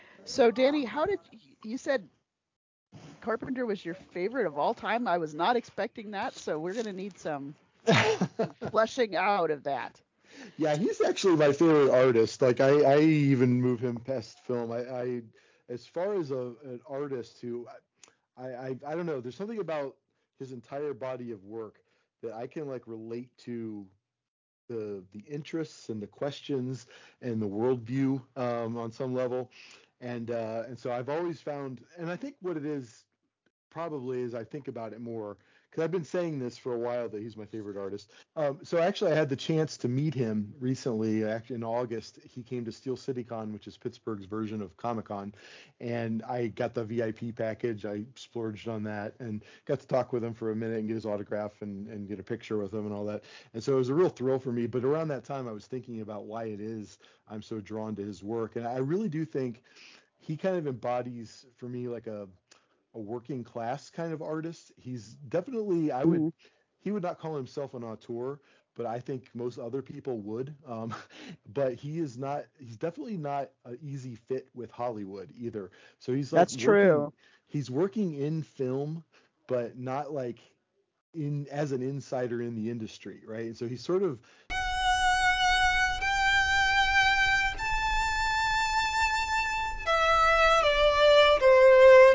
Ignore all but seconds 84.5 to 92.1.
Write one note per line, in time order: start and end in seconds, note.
84.50 86.00 F#5
86.00 87.54 G5
87.58 89.85 A5
89.85 90.62 E5
90.63 91.40 D5
91.40 92.14 C5